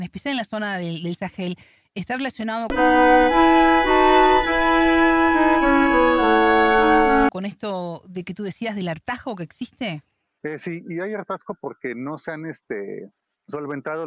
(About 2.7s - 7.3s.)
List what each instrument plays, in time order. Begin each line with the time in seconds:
2.70 bassoon B3, clarinet D#4, oboe B4, flute F#5
3.28 bassoon E4, clarinet E4, flute G#5
3.82 bassoon D#4, clarinet F#4, flute A5
4.43 clarinet E4, bassoon E4, flute G#5
5.33 bassoon D#4
5.61 bassoon C#4, oboe C#5
5.90 bassoon B3
6.16 bassoon A3, flute F#5
6.77 clarinet D#4
7.05 clarinet C#4